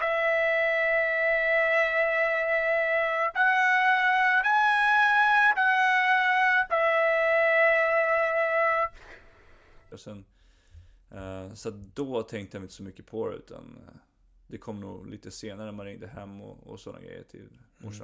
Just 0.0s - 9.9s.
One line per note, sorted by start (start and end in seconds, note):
0.00 3.33 E5
3.34 4.43 F#5
4.43 5.54 G#5
5.56 6.67 F#5
6.70 8.92 E5